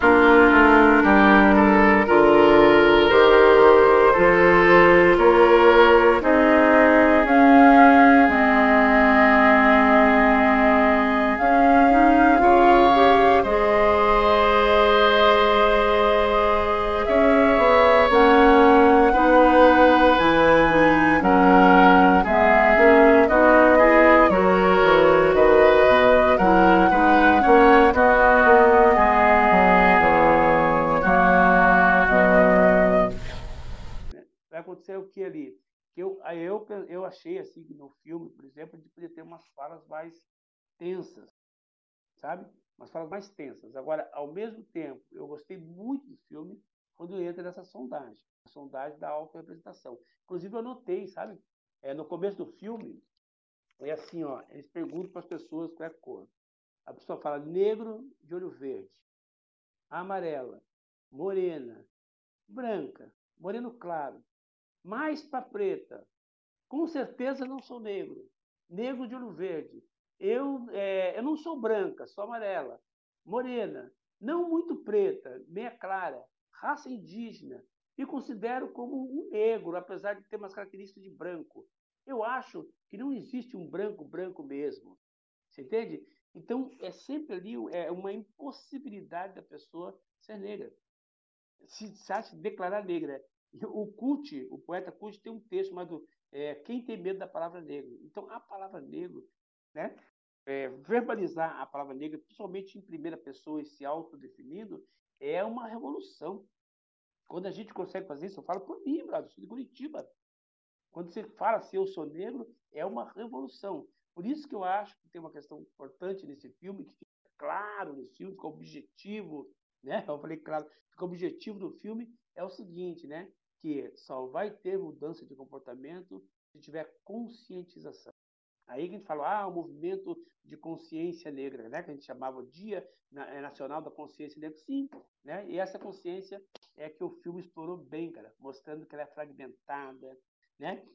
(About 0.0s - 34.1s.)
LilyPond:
<<
  \new Staff \with { instrumentName = "flute" } { \time 4/4 \tempo 4 = 58 ais'2. c''4~ | c''4 cis''4 dis''4 f''4 | dis''2. f''4~ | f''4 dis''2.~ |
dis''8 e''4 fis''2 gis''8~ | gis''8 fis''4 e''4 dis''4 cis''8~ | cis''8 dis''4 fis''4. dis''4~ | dis''4 cis''2 dis''4 | }
  \new Staff \with { instrumentName = "oboe" } { \time 4/4 f'4 g'8 a'8 ais'2 | a'4 ais'4 gis'2~ | gis'1 | cis''4 c''2.~ |
c''8 cis''2 b'4.~ | b'8 ais'4 gis'4 fis'8 gis'8 ais'8~ | ais'8 b'4 ais'8 b'8 cis''8 fis'4 | gis'2 fis'2 | }
  \new Staff \with { instrumentName = "clarinet" } { \time 4/4 d'2 f'4 g'4 | f'2 dis'4 cis'4 | c'2. cis'8 dis'8 | f'8 g'8 gis'2.~ |
gis'4. cis'4 dis'4 e'8 | dis'8 cis'4 b8 cis'8 dis'8 e'8 fis'8~ | fis'4. e'8 dis'8 cis'8 b4~ | b2 ais4 fis4 | }
  \new Staff \with { instrumentName = "bassoon" } { \time 4/4 ais8 a8 g4 d4 dis4 | f4 ais4 c'4 cis'4 | gis2. cis'4 | cis4 gis2.~ |
gis8 cis'8 b8 ais4 b4 e8~ | e8 fis4 gis8 ais8 b4 fis8 | e8 dis8 b,8 fis8 gis8 ais8 b8 ais8 | gis8 fis8 e4 fis4 b,4 | }
>>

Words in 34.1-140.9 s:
Né? Vai acontecer o que ali? Que eu, eu, eu achei assim que no filme, por exemplo, gente podia ter umas falas mais tensas, sabe? Umas falas mais tensas. Agora, ao mesmo tempo, eu gostei muito do filme quando entra nessa sondagem, a sondagem da auto-representação. Inclusive, eu notei, sabe? É, no começo do filme, é assim, ó, eles perguntam para as pessoas qual é a cor. A pessoa fala negro de olho verde, amarela, morena, branca, moreno claro, mais para preta. Com certeza não sou negro. Negro de olho verde. Eu, é, eu não sou branca, sou amarela. Morena, não muito preta, meia clara, raça indígena. Me considero como um negro, apesar de ter umas características de branco. Eu acho que não existe um branco branco mesmo. Você entende? Então, é sempre ali é uma impossibilidade da pessoa ser negra. Se, se acha declarar negra. O Cult, o poeta Cult, tem um texto chamado é, Quem tem medo da palavra negro? Então, a palavra negro, né? É, verbalizar a palavra negra, principalmente em primeira pessoa e se autodefinindo, é uma revolução. Quando a gente consegue fazer isso, eu falo por mim, Brasil, sou de Curitiba. Quando você fala assim, eu sou negro, é uma revolução. Por isso que eu acho que tem uma questão importante nesse filme, que fica claro nesse filme, o objetivo, né? Eu falei claro, o objetivo do filme é o seguinte, né? Que só vai ter mudança de comportamento se tiver conscientização. Aí que a gente fala, ah, o movimento de consciência negra, né? Que a gente chamava o Dia é, Nacional da Consciência Negra. Sim, né? E essa consciência é que o filme explorou bem, cara, mostrando que ela é fragmentada, né?